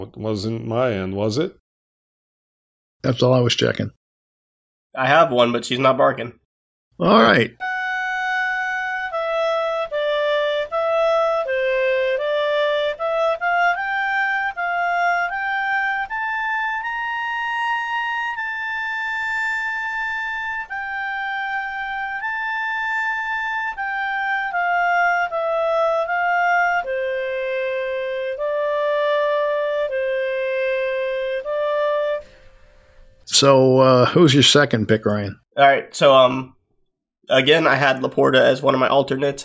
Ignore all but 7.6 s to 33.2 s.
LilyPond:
\new Staff \with { instrumentName = "clarinet" } { \time 4/4 \tempo 4 = 78 fis''2 e''4 d''4 | e''4 c''4 d''4 e''8 f''8 | g''4 f''4 g''4 a''4 | ais''2 a''2~ |
a''4 g''2 a''4~ | a''4 g''4 f''4 e''4 | f''4 c''2 d''4~ | d''4 c''2 d''4 | }